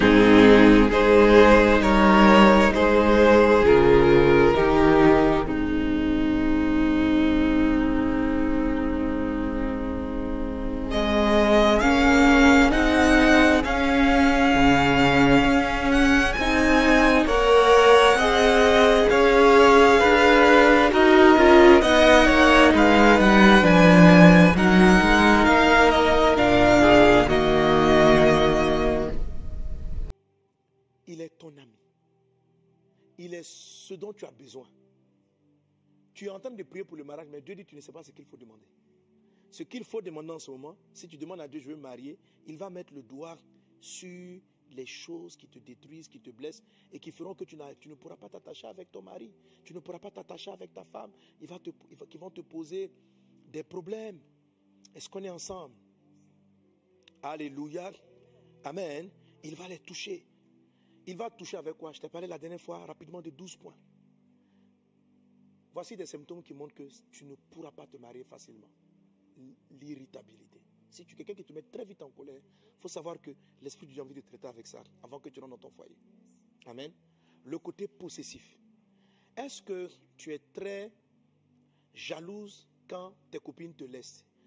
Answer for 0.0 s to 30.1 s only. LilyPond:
<<
  \new Staff \with { instrumentName = "violin" } { \time 4/4 \tempo 4 = 66 gis'4 c''4 cis''4 c''4 | ais'2 gis'2~ | gis'1 | dis''4 f''4 fis''4 f''4~ |
f''4. fis''8 gis''4 fis''4~ | fis''4 f''2 dis''4 | fis''4 f''8 fis''8 gis''4 fis''4 | f''8 dis''8 f''4 dis''2 | }
  \new Staff \with { instrumentName = "violin" } { \time 4/4 dis'4 gis'4 ais'4 gis'4~ | gis'4 g'4 dis'2~ | dis'1 | gis'1~ |
gis'2. cis''4 | dis''4 cis''4 b'4 ais'4 | dis''8 cis''8 b'2 ais'4~ | ais'4. gis'8 fis'2 | }
  \new Staff \with { instrumentName = "viola" } { \time 4/4 c'4 dis'2. | f'4 dis'4 c'2~ | c'1~ | c'4 cis'4 dis'4 cis'4~ |
cis'2 dis'4 ais'4 | gis'2. fis'8 f'8 | dis'2 d'4 dis'4~ | dis'4 d'4 ais2 | }
  \new Staff \with { instrumentName = "cello" } { \time 4/4 gis,4 gis4 g4 gis4 | cis4 dis4 gis,2~ | gis,1 | gis4 ais4 c'4 cis'4 |
cis4 cis'4 c'4 ais4 | c'4 cis'4 d'4 dis'8 cis'8 | b8 ais8 gis8 g8 f4 fis8 gis8 | ais4 ais,4 dis2 | }
>>